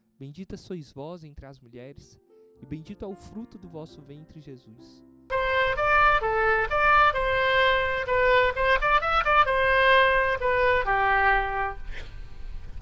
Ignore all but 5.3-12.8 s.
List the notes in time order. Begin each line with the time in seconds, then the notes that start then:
5.30 C5
5.76 D5
6.21 A4
6.70 D5
7.14 C5
8.06 B4
8.55 C5
8.81 D5
9.00 E5
9.24 D5
9.45 C5
10.40 B4
10.85 G4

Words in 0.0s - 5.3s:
Bendita sois vós entre as mulheres, e bendito é o fruto do vosso ventre, Jesus.